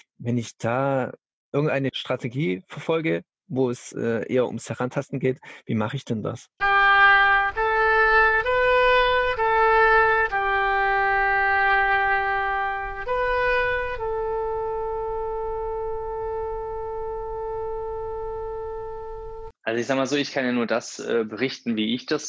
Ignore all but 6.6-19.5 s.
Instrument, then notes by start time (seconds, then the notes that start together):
oboe
6.60 G4
7.56 A4
8.44 B4
9.37 A4
10.30 G4
13.06 B4
13.98 A4